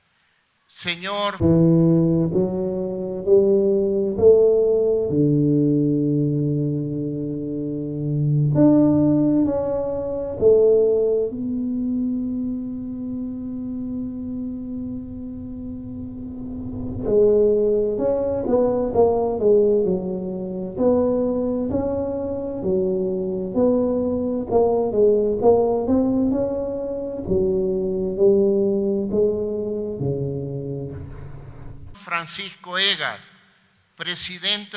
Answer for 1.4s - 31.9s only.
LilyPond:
\new Staff \with { instrumentName = "tuba" } { \time 4/4 \tempo 4 = 65 e4 fis4 g4 a4 | d2.~ d8. d'16~ | d'8. cis'4 a4 b4~ b16~ | b1~ |
b4 gis4 cis'8 b8 ais8 gis8 | fis4 b4 cis'4 fis4 | b4 ais8 gis8 ais8 c'8 cis'4 | fis4 g4 gis4 cis4 | }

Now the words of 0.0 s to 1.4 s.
señor